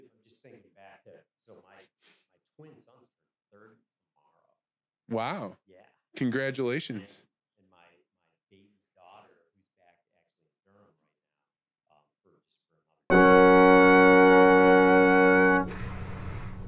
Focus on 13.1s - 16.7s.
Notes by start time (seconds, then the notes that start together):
13.10 F#3 C#4 A#4 F#5